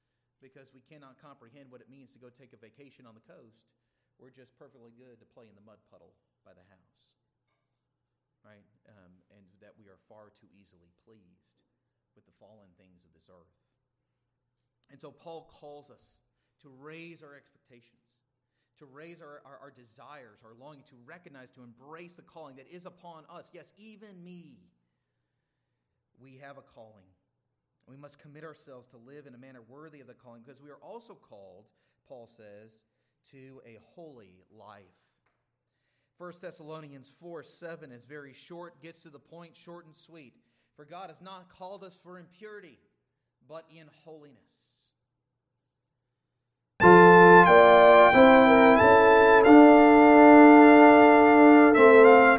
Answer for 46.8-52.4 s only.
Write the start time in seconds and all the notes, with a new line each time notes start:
46.80 F3 F4 A4 A5
47.45 A#3 D5 G5
48.13 C4 E4 C5
48.47 A#4
48.76 C#4 A4 A5
49.44 D4 F5
51.74 A3 C4 E5
52.04 F5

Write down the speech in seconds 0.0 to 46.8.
because we cannot comprehend what it means to go take a vacation on the coast we're just perfectly good to play in the mud puddle by the house. Right? Um, and that we are far too easily pleased with the fallen things of this earth. And so Paul calls us to raise our expectations, to raise our, our, our, desires, our longing, to recognize, to embrace the calling that is upon us. Yes, even me. We have a calling. We must commit ourselves to live in a manner worthy of the calling because we are also called, Paul says, to a holy life. 1 Thessalonians 4 7 is very short, gets to the point, short and sweet. For God has not called us for impurity, but in holiness.